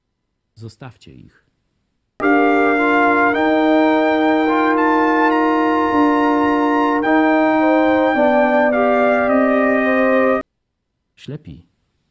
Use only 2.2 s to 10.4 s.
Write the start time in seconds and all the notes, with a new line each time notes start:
2.20 D4 G4 A#4 F5
2.77 F4
3.33 D#4 G5
4.48 F4
4.77 A5
5.31 A#5
5.91 D4
7.01 D#4 G5
7.59 C5
8.14 B3 D4 D5
8.72 G4 F5
9.27 C4 D#5
9.84 C5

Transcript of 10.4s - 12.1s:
Ślepi